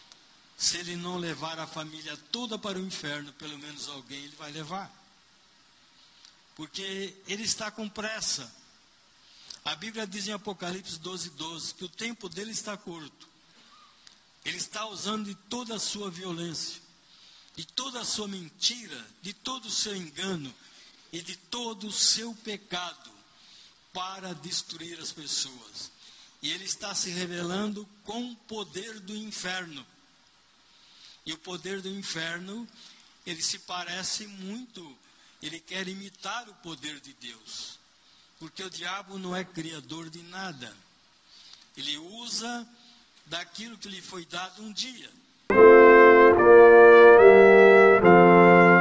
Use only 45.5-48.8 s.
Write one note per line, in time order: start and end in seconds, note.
45.50 46.35 A3
45.50 46.35 C4
45.50 46.32 C5
45.57 47.21 F4
46.38 48.01 A#3
46.38 47.18 A#3
46.38 47.18 D5
47.18 48.00 G3
47.18 48.00 G4
47.18 48.00 E5
48.00 48.80 F3
48.00 48.80 C4
48.00 48.80 A4
48.00 48.80 F5